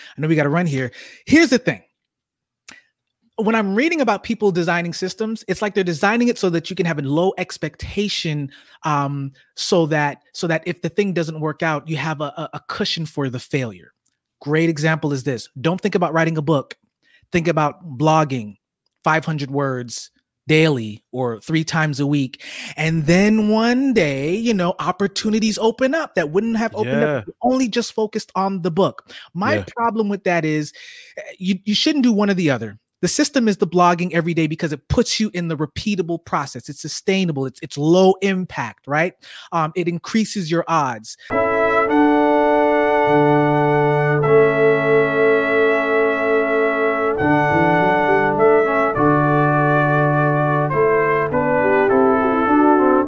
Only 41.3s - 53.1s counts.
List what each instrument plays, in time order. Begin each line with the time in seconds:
41.30 tuba C#4, trombone E4, horn A4, trumpet E5
41.86 trombone D4, tuba D4, trumpet F#5
43.06 tuba D3
44.21 tuba A3, trombone C#4, trumpet E5
47.17 tuba D3, trombone D4, trumpet F#5
47.50 tuba E3
47.79 tuba F#3
48.06 tuba G3
48.35 tuba A3, trumpet E5
48.64 trombone C#4
48.94 tuba D3, trombone F#4, trumpet D5
50.69 tuba A3, trombone E4, trumpet C5
51.30 tuba B3, trombone D4, trumpet B4
51.60 horn G4
51.88 tuba C4, trombone E4, trumpet A4
52.20 horn F#4
52.33 horn E4
52.47 tuba D4, trombone D4, horn F#4
52.77 trombone C4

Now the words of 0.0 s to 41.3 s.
I know we got to run here. Here's the thing. When I'm reading about people designing systems, it's like they're designing it so that you can have a low expectation, um, so that so that if the thing doesn't work out, you have a, a cushion for the failure. Great example is this: don't think about writing a book, think about blogging, 500 words, daily or three times a week. And then one day, you know, opportunities open up that wouldn't have opened yeah. up only just focused on the book. My yeah. problem with that is eh, you, you shouldn't do one or the other. The system is the blogging every day because it puts you in the repeatable process. It's sustainable. It's it's low impact, right? Um, it increases your odds.